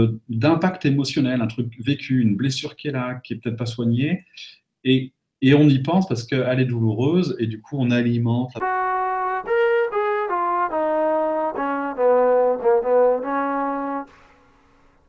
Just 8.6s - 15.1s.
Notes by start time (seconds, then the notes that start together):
8.60 F#4
9.46 A#4
9.91 G#4
10.29 F4
10.70 D#4
11.56 C#4
11.95 B3
12.62 A#3
12.82 B3
13.22 C#4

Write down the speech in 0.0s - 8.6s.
d'impact émotionnel, un truc vécu, une blessure qui est là, qui est peut-être pas soignée. Et, et on y pense parce qu'elle est douloureuse et du coup, on alimente la